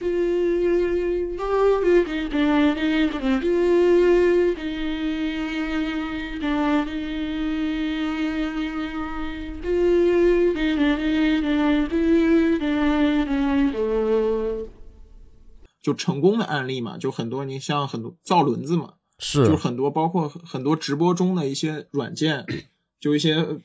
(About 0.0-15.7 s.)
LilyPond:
\new Staff \with { instrumentName = "viola" } { \time 4/4 \tempo 4 = 131 f'2. g'4 | f'8 dis'8 d'4 dis'8. d'16 c'8 f'8~ | f'2 dis'2~ | dis'2 d'4 dis'4~ |
dis'1~ | dis'4 f'2 dis'8 d'8 | dis'4 d'4 e'4. d'8~ | d'4 cis'4 a2 | }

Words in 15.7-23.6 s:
就成功的案例嘛，就很多你像很多造轮子嘛，是就很多包括很多直播中的一些软件，就一些